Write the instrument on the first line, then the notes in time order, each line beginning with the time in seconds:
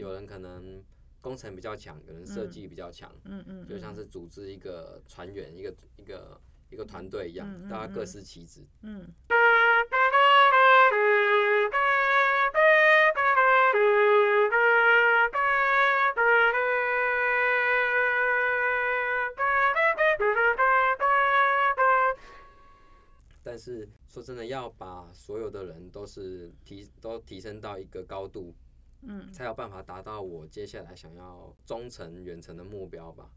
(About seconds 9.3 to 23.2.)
trumpet
9.30 A#4
9.92 C5
10.11 C#5
10.51 C5
10.91 G#4
11.72 C#5
12.54 D#5
13.15 C#5
13.35 C5
13.73 G#4
14.50 A#4
15.33 C#5
16.17 A#4
16.52 B4
19.37 C#5
19.74 E5
19.97 D#5
20.20 G#4
20.35 A#4
20.58 C5
21.00 C#5
21.77 C5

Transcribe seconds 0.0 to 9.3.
有人可能工程比较强，有人设计比较强，嗯嗯，就像是组织一个船员，一个一个一个团队一样，大家各司其职，嗯。